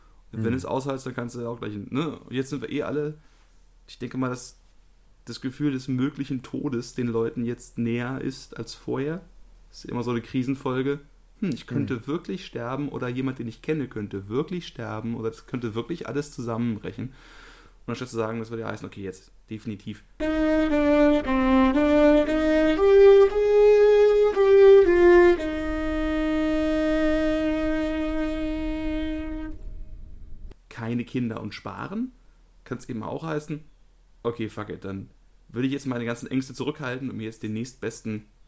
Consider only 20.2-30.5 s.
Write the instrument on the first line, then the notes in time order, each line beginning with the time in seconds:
viola
20.20 D#4
20.70 D4
21.25 C4
21.74 D4
22.26 D#4
22.76 G4
23.30 G#4
24.34 G4
24.85 F4
25.37 D#4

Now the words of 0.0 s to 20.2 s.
Und hm. wenn es aushältst, dann kannst du auch gleich, ne, jetzt sind wir eh alle, ich denke mal, dass das Gefühl des möglichen Todes den Leuten jetzt näher ist als vorher. Das ist immer so eine Krisenfolge hm, ich könnte hm. wirklich sterben oder jemand, den ich kenne, könnte wirklich sterben oder es könnte wirklich alles zusammenbrechen. Und anstatt zu sagen, das würde ja heißen, okay, jetzt definitiv